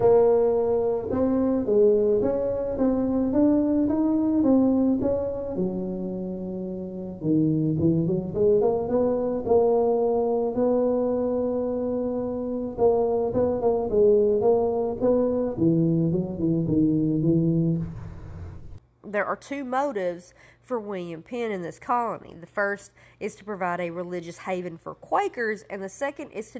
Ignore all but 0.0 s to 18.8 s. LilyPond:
\new Staff \with { instrumentName = "tuba" } { \time 4/4 \tempo 4 = 108 ais2 c'4 gis4 | cis'4 c'4 d'4 dis'4 | c'4 cis'4 fis2~ | fis4 dis4 e8 fis8 gis8 ais8 |
b4 ais2 b4~ | b2. ais4 | b8 ais8 gis4 ais4 b4 | e4 fis8 e8 dis4 e4 | }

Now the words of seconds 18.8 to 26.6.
there are two motives for William Penn in this colony. The first is to provide a religious haven for Quakers, and the second is to